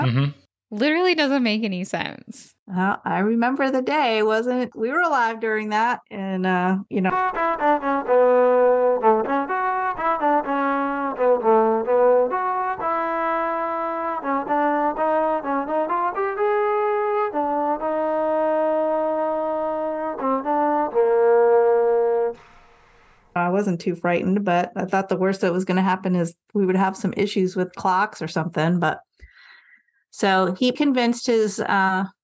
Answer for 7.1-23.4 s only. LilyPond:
\new Staff \with { instrumentName = "trombone" } { \time 4/4 \tempo 4 = 126 fis'8 e'8 d'8 cis'8 b2 | a8 cis'8 fis'4 e'8 d'8 cis'4~ | cis'8 b8 a4 b4 fis'4 | e'2. cis'8 d'8~ |
d'8 dis'4 cis'8 dis'8 f'8 g'8 gis'8~ | gis'4. d'4 dis'4.~ | dis'2.~ dis'8 c'8 | d'4 ais2. | }